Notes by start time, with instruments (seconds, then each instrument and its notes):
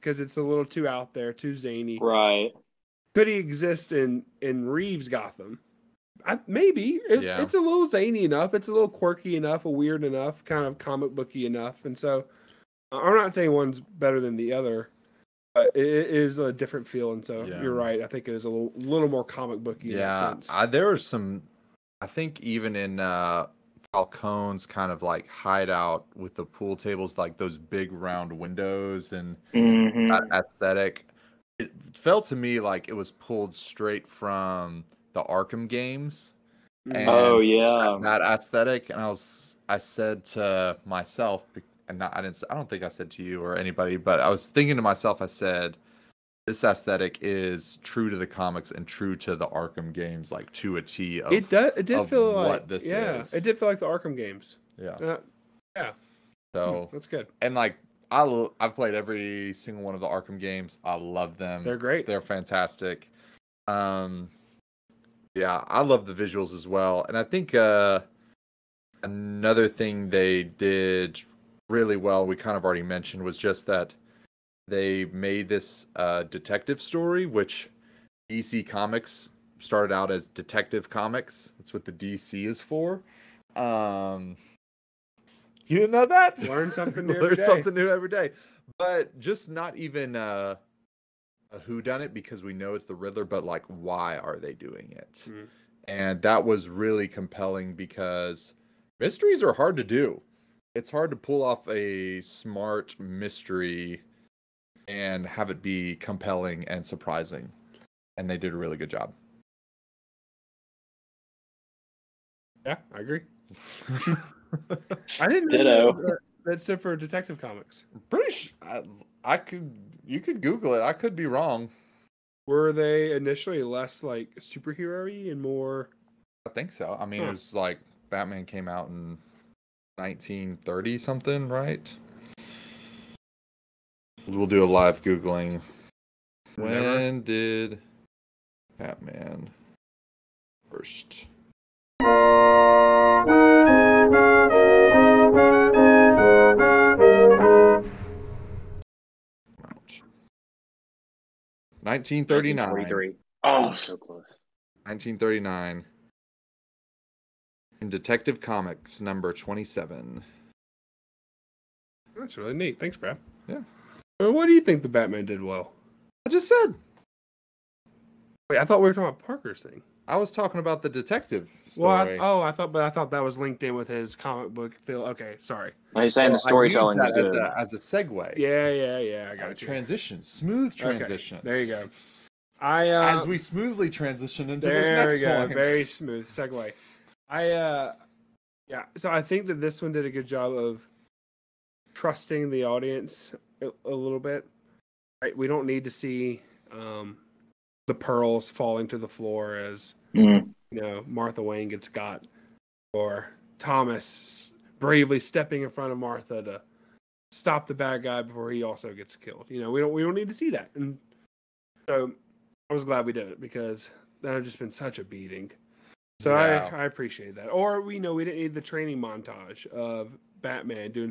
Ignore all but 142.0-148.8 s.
142.00 tuba A#3, trombone F4, horn D5, trumpet A#5
143.23 tuba D#4, horn A#4, trumpet F#5
143.30 trombone D#4
143.65 tuba C4, horn G#4, trumpet G#5
144.09 tuba C#4, trombone C#4, trumpet F5
144.49 trombone A#3, horn F#4, trumpet D#5
144.91 tuba C4, trombone D#4, horn G#4
145.33 tuba C#4, trombone C#4, trumpet F5
145.51 trumpet F#5
145.72 tuba C4, trombone D#4, trumpet G#5
146.16 tuba G#3, horn C5, trumpet F#5
146.55 trombone C#4, tuba C#4, horn G#4, trumpet F5
146.96 tuba G3, trombone A#3, horn A#4, trumpet D#5
147.29 trumpet C#5
147.38 tuba G#3, trombone D#4, horn G#4, trumpet B4